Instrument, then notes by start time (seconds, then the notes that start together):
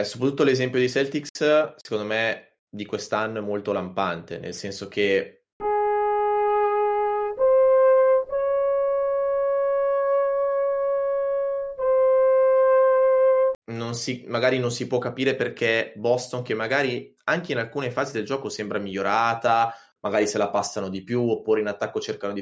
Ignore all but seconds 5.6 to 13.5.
horn
5.60 G#4
7.37 C5
8.29 C#5
11.78 C5